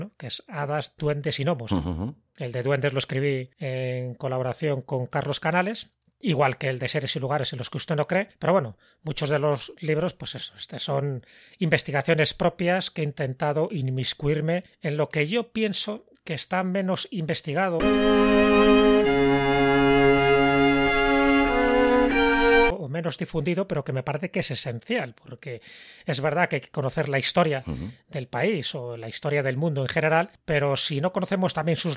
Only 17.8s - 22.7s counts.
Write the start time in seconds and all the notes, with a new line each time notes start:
17.80 G#3 C4 G#4 D#5
19.03 C#3 C#4 F5
20.86 C#4
21.47 B3
22.09 A#3 A#4 G5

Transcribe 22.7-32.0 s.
o menos difundido, pero que me parece que es esencial, porque es verdad que hay que conocer la historia uh -huh. del país o la historia del mundo en general, pero si no conocemos también sus